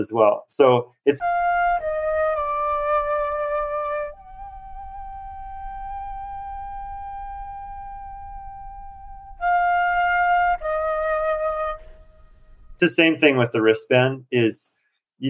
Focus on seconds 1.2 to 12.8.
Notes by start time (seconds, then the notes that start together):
1.20 F5
1.79 D#5
2.36 D5
4.11 G5
9.39 F5
10.60 D#5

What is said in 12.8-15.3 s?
the same thing with the wristband. Is you